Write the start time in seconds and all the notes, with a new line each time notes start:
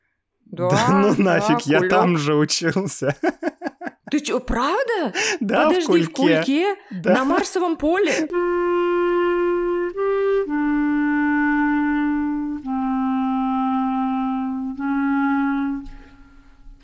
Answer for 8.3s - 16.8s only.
8.30 F4
9.94 G4
10.45 D4
12.62 C4
14.75 C#4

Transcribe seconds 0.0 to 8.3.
Да, да ну нафиг, да, я там же учился. Ты что, правда? Да, Подожди, в Кульке. в Кульке? Да. На Марсовом поле?